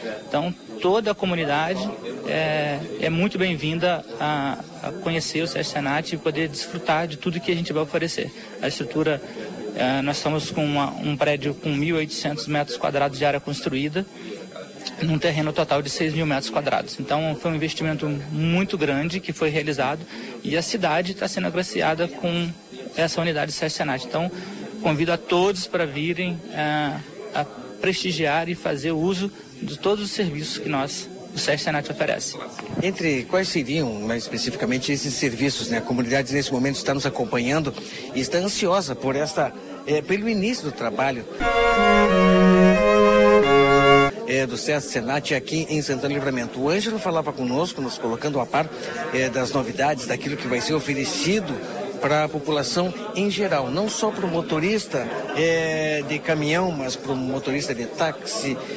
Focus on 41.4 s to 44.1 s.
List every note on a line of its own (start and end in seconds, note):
41.40 41.76 A#3
41.40 42.75 A#4
41.40 42.74 C#5
41.40 42.07 F5
41.76 42.09 G#3
42.09 42.76 F#3
42.09 43.43 D#5
42.74 43.41 G#3
42.74 44.10 G#4
42.74 43.42 C5
43.41 44.09 C#3
43.41 44.10 C#5
43.41 44.10 F5